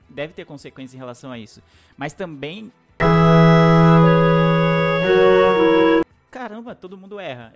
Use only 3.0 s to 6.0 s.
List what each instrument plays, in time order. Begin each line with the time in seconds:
3.00 double bass E3, clarinet G#4 E5, horn B4
4.03 clarinet C#5
5.02 double bass F#3, clarinet F#4, horn A#4
5.55 clarinet E4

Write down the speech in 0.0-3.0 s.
deve ter consequências em relação a isso. Mas também